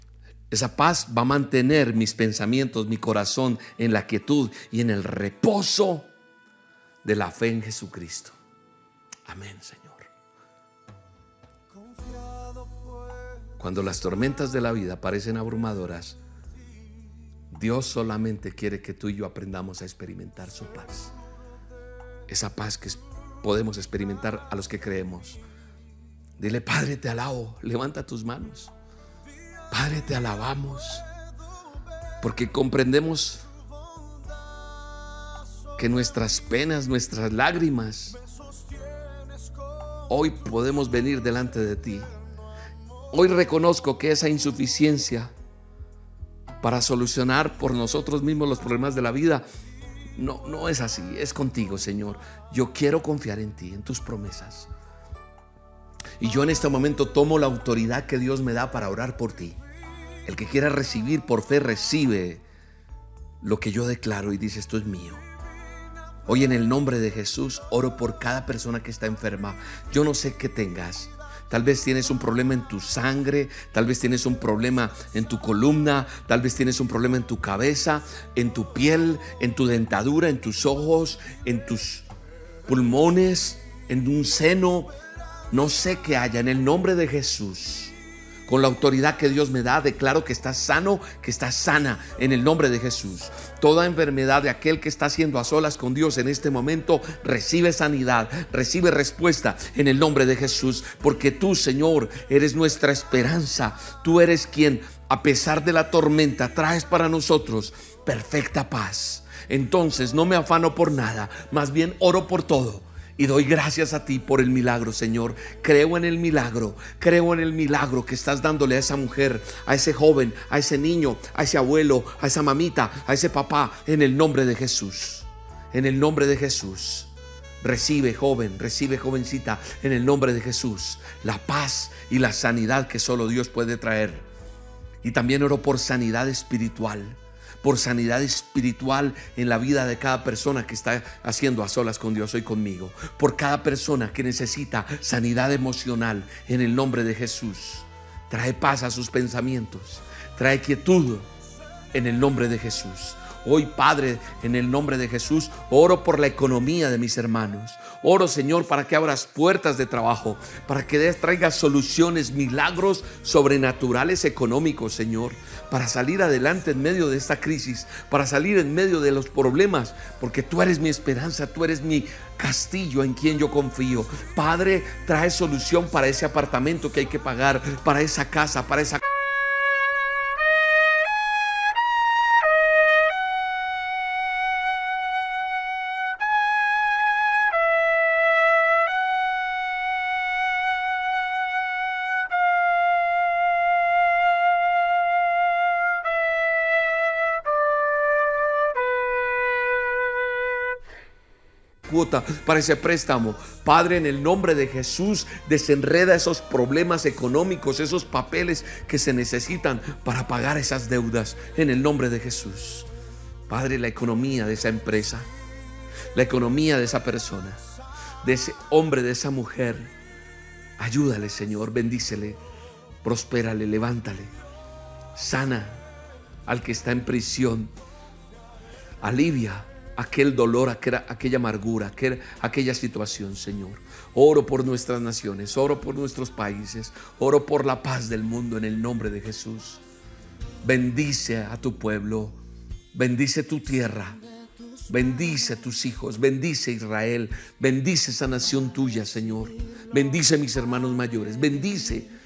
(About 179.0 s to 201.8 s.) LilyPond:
\new Staff \with { instrumentName = "trumpet" } { \time 4/4 \tempo 4 = 88 cis''2 dis''4 gis''4 | ais''4 dis''4 fis''2~ | fis''2~ fis''8 gis''4.~ | gis''8 e''2 fis''4.~ |
fis''2.~ fis''8 f''8~ | f''1~ | f''4 e''2 d''4~ | d''4 b'2. | }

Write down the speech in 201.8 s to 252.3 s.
cuota, para ese préstamo. Padre, en el nombre de Jesús, desenreda esos problemas económicos, esos papeles que se necesitan para pagar esas deudas, en el nombre de Jesús. Padre, la economía de esa empresa, la economía de esa persona de ese hombre, de esa mujer. Ayúdale, Señor, bendícele, prospérale, levántale. Sana al que está en prisión. Alivia aquel dolor, aquella, amargura, aquel, aquella situación, Señor. Oro por nuestras naciones, oro por nuestros países, oro por la paz del mundo en el nombre de Jesús. Bendice a tu pueblo, bendice tu tierra, bendice a tus hijos, bendice a Israel, bendice esa nación tuya, Señor. Bendice a mis hermanos mayores, bendice